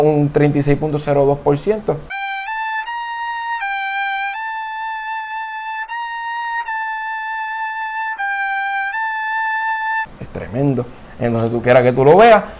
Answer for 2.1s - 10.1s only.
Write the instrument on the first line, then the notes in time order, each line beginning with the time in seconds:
trumpet
2.10 G5
2.46 A5
2.85 A#5
3.61 G5
4.33 A5
5.88 A#5
6.65 A5
8.17 G5
8.92 A5